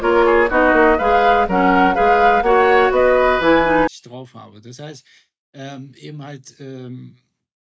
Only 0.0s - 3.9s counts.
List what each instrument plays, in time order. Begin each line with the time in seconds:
0.00 bassoon A#3, clarinet F4, oboe A#4, flute C#5
0.25 oboe G#4
0.49 bassoon B3, clarinet D#4, oboe F#4, flute D#5
0.72 bassoon A#3
0.98 bassoon G#3, clarinet G#4, oboe B4, flute F5
1.48 bassoon F#3, clarinet C#4, oboe A#4, flute F#5
1.94 bassoon G#3, clarinet G#4, oboe B4, flute F5
2.42 bassoon A#3, clarinet F#4, oboe C#5, flute F#5
2.90 bassoon B3, oboe B4, flute D#5
3.40 bassoon E3, clarinet E4, flute G#5
3.65 clarinet D#4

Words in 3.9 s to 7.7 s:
ich drauf habe. Das heißt, ähm, eben halt ähm,